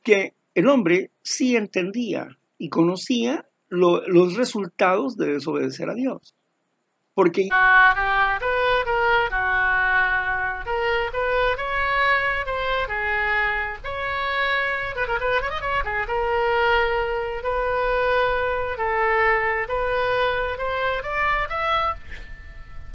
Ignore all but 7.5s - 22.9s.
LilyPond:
\new Staff \with { instrumentName = "oboe" } { \time 4/4 \tempo 4 = 133 fis'4 g'4 b'4 ais'4 | fis'2. ais'4 | b'4 cis''2 c''4 | gis'2 cis''2~ |
cis''8 b'16 ais'16 b'8 cis''16 dis''16 cis''8 gis'8 ais'4~ | ais'2 b'2~ | b'4 a'2 b'4~ | b'4 c''4 d''4 e''4 | }